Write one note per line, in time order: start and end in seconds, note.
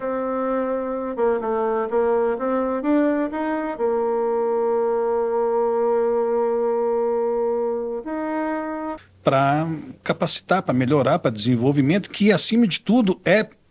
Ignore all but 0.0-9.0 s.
0.00 1.16 C4
1.16 1.40 A#3
1.40 1.88 A3
1.90 2.37 A#3
2.38 2.82 C4
2.82 3.29 D4
3.31 3.77 D#4
3.77 8.02 A#3
8.04 8.97 D#4